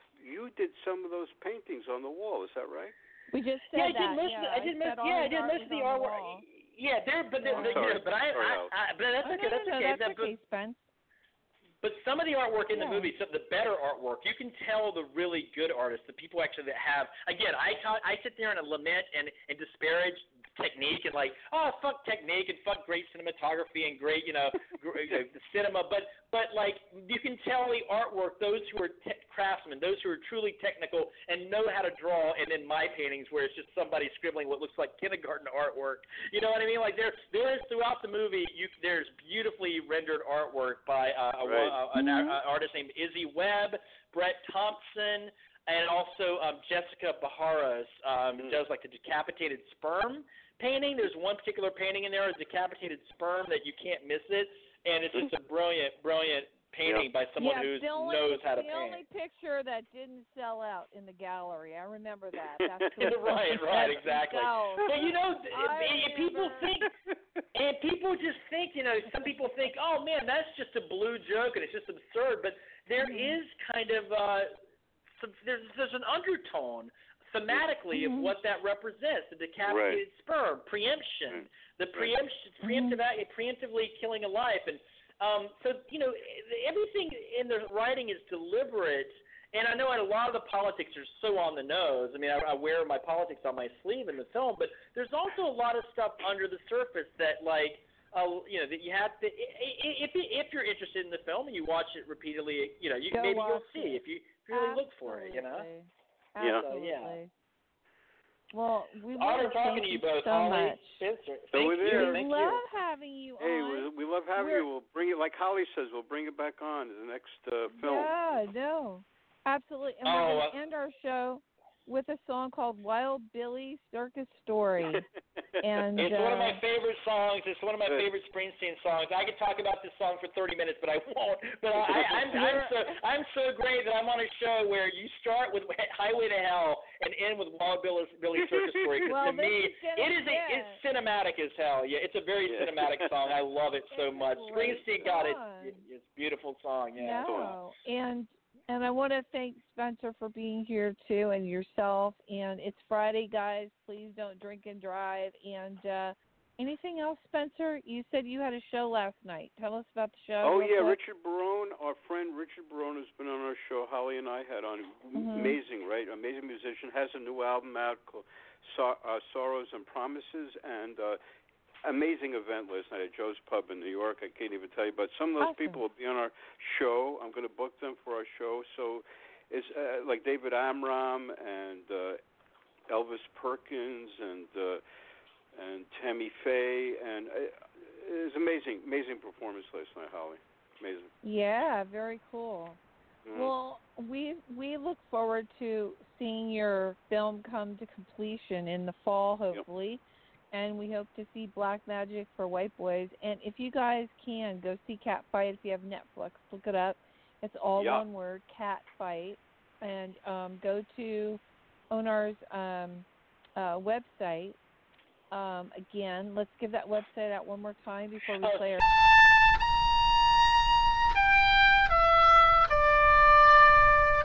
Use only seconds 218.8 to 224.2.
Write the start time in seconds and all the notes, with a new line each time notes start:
218.80 A5
219.59 A#5
221.15 G5
221.90 E5
222.70 D5